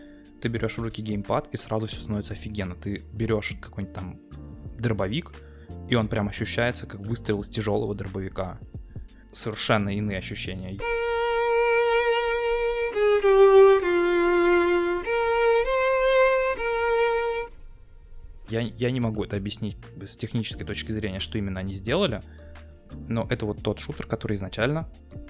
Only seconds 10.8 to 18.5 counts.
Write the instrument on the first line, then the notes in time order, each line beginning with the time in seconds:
violin
10.80 A#4
12.93 G#4
13.22 G4
13.82 F4
15.05 A#4
15.65 C5
16.57 A#4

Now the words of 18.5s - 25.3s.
Я, я не могу это объяснить с технической точки зрения, что именно они сделали, но это вот тот шутер, который изначально